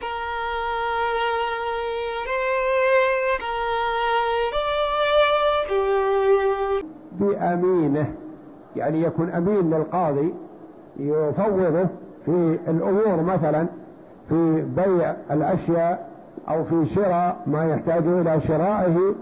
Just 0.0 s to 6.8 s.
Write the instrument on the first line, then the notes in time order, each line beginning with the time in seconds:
violin
0.01 A#4
2.25 C5
3.40 A#4
4.52 D5
5.69 G4